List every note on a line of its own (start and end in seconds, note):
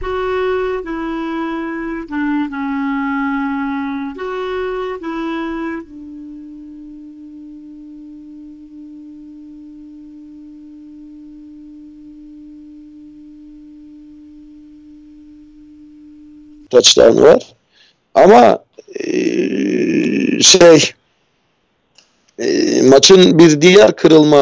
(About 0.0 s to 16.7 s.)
0.01 0.83 F#4
0.83 2.08 E4
2.08 2.49 D4
2.49 4.15 C#4
4.15 4.98 F#4
5.00 5.82 E4
5.82 16.65 D4